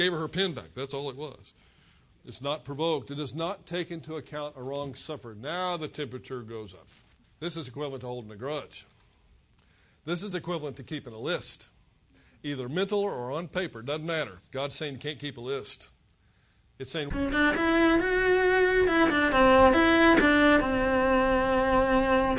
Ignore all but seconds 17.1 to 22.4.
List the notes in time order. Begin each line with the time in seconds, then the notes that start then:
17.13 C#4
17.32 D4
17.56 E4
17.99 F#4
18.87 E4
19.10 D4
19.31 C4
19.73 E4
20.20 D4
20.60 C4